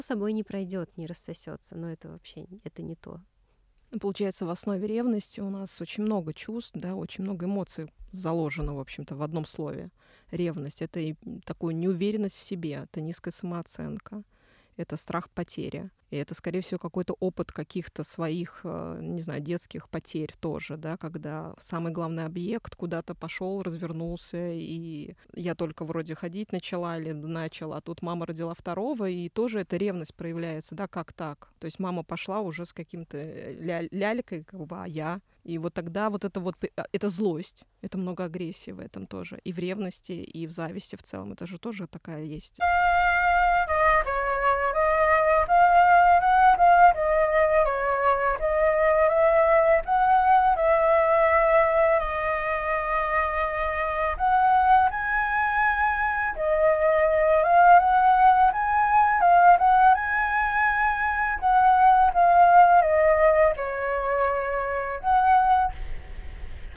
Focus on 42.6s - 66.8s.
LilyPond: \new Staff \with { instrumentName = "flute" } { \time 4/4 \tempo 4 = 83 f''4. dis''8 cis''4 dis''4 | f''4 fis''8 f''8 dis''4 cis''4 | dis''4 e''4 fis''4 e''4~ | e''4 dis''2. |
fis''4 gis''2 dis''4~ | dis''8 f''8 fis''4 gis''4 f''8 fis''8 | gis''2 fis''4 f''4 | dis''4 cis''2 fis''4 | }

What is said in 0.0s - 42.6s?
собой не пройдет, не рассосется, но это вообще это не то. Получается, в основе ревности у нас очень много чувств, да, очень много эмоций заложено, в общем-то, в одном слове. Ревность— это и такую неуверенность в себе, это низкая самооценка, это страх потери. И это, скорее всего, какой-то опыт каких-то своих, э, не знаю, детских потерь тоже, да, когда самый главный объект куда-то пошел, развернулся, и я только вроде ходить начала или начала, а тут мама родила второго, и тоже эта ревность проявляется, да, как так? То есть мама пошла уже с каким-то э, ля- лялькой, как бы, а я? И вот тогда вот это вот, а, это злость, это много агрессии в этом тоже, и в ревности, и в зависти в целом. Это же тоже такая есть